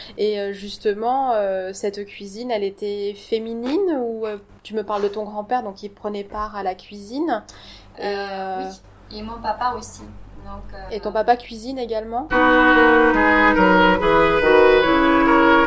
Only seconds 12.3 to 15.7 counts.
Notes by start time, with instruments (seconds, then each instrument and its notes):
12.30 bassoon B3, clarinet D#4, oboe F#4, flute B4
12.74 bassoon A#3
13.13 bassoon G#3, oboe G#4
13.54 bassoon F#3, oboe A#4
13.99 bassoon E3, clarinet G#4, oboe B4
14.40 bassoon D#3, clarinet F#4
14.81 bassoon C#3, clarinet E4, flute C#5
15.26 oboe A#4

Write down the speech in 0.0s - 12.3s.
Et euh, justement, cette cuisine, elle était féminine ou tu me parles de ton grand-père, donc il prenait part à la cuisine Oui, et mon papa aussi. Donc, et ton papa cuisine également?